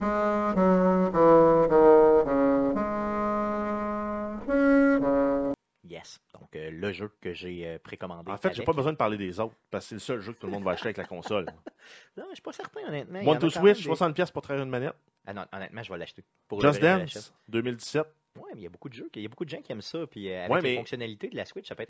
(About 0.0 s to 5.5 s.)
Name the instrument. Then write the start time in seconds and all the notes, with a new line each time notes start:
bassoon
0.00 G#3
0.54 F#3
1.12 E3
1.68 D#3
2.24 C#3
2.74 G#3
4.47 C#4
4.99 C#3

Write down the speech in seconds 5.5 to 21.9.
Yes. Donc, euh, le jeu que j'ai euh, précommandé. En fait, j'ai pas besoin de parler des autres parce que c'est le seul jeu que tout le monde va acheter avec la console. Non, je suis pas certain, honnêtement. One to Switch, des- 60$ pièces pour traire une manette. Ah non, honnêtement, je vais l'acheter. Just. Dance, 2017. Ouais, mais il y a beaucoup de jeux, il y a beaucoup de gens qui aiment ça, puis euh, avec Ouais, les mais- fonctionnalités de la Switch, ça peut être